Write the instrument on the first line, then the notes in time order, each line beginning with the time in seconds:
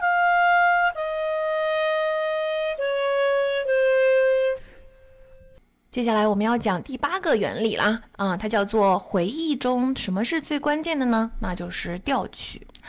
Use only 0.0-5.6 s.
clarinet
0.00 F5
0.94 D#5
2.78 C#5
3.65 C5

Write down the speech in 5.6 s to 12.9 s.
接下来我们要讲第八个原理啦，啊，它叫做回忆中什么是最关键的呢？那就是调取。